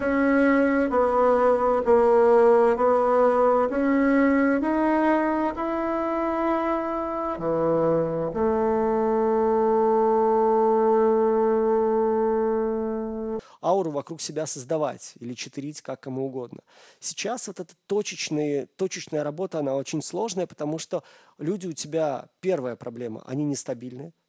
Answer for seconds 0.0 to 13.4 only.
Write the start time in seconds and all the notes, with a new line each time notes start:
0.00 C#4
0.89 B3
1.85 A#3
2.76 B3
3.69 C#4
4.61 D#4
5.56 E4
7.38 E3
8.33 A3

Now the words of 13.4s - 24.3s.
ауру вокруг себя создавать или читерить, как кому угодно. Сейчас вот эта точечная, точечная работа, она очень сложная, потому что люди у тебя, первая проблема, они нестабильные,